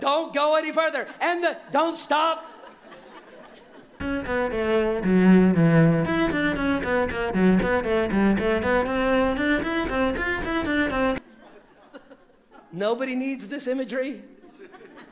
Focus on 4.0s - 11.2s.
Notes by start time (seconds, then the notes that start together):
4.00 C#4
4.25 B3
4.51 A3
5.03 F#3
5.54 E3
6.05 E4
6.31 D4
6.56 C#4
6.83 B3
7.10 A#3
7.33 F#3
7.62 B3
7.84 A3
8.11 G3
8.38 A3
8.62 B3
8.86 C4
9.37 D4
9.62 E4
9.89 C4
10.17 F4
10.45 E4
10.65 D4
10.90 C4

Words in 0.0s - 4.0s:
Don't go any further. And the, don't stop.